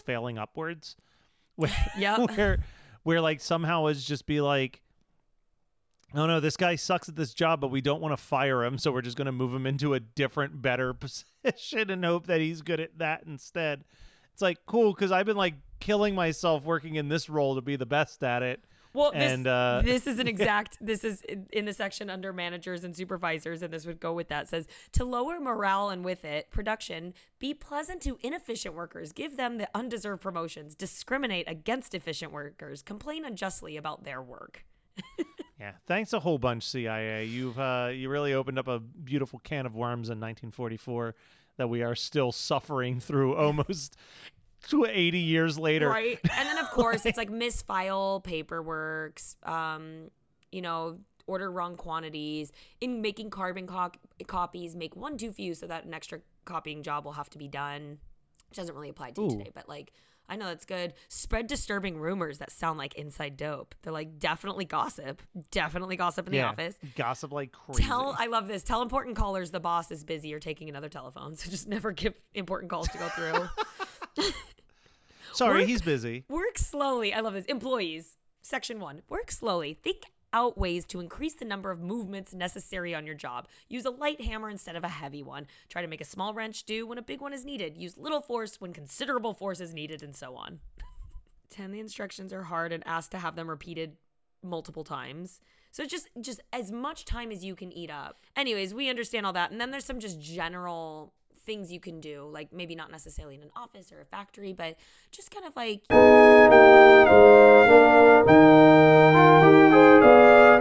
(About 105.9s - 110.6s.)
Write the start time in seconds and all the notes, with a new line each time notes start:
105.90 B3 D#4 G#4 G#5
106.48 A#3 G4 G5
107.05 G#3 C5 F5
107.65 A#3 D4 A#4
108.25 D#3 D#4 G5
109.13 F4
109.41 D#4 G4
109.71 G#4 C5
110.01 B3 D5 F5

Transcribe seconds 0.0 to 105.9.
failing upwards. Where, Yep. where where like somehow is just be like, oh no, this guy sucks at this job, but we don't want to fire him, so we're just going to move him into a different, better position and hope that he's good at that instead. It's like cool because I've been like killing myself working in this role to be the best at it. Well, this, and uh, this is an exact. This is in the section under managers and supervisors, and this would go with that. Says to lower morale and with it production, be pleasant to inefficient workers, give them the undeserved promotions, discriminate against efficient workers, complain unjustly about their work. Yeah, thanks a whole bunch, CIA. You've uh, you really opened up a beautiful can of worms in 1944 that we are still suffering through almost 80 years later. Right. And then of course it's like misfile paperwork, um, you know, order wrong quantities. In making carbon co- copies, make one too few so that an extra copying job will have to be done. Which doesn't really apply to you Ooh. today, but like I know that's good. Spread disturbing rumors that sound like inside dope. They're like definitely gossip. Definitely gossip in the Yeah, office. gossip like crazy. Tell I love this. Tell important callers the boss is busy or taking another telephone. So just never give important calls to go through. Sorry, work- he's busy. Work slowly. I love this. Employees, section one. Work slowly. Think out ways to increase the number of movements necessary on your job. Use a light hammer instead of a heavy one. Try to make a small wrench do when a big one is needed. Use little force when considerable force is needed, and so on. 10. The instructions are hard and ask to have them repeated multiple times. So just just as much time as you can eat up. Anyways, we understand all that. And then there's some just general things you can do, like maybe not necessarily in an office or a factory, but just kind of like,